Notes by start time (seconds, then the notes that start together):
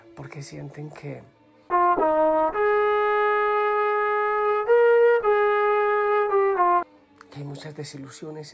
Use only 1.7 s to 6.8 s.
1.70 F4
1.99 D#4
2.53 G#4
4.66 A#4
5.23 G#4
6.29 G4
6.56 F4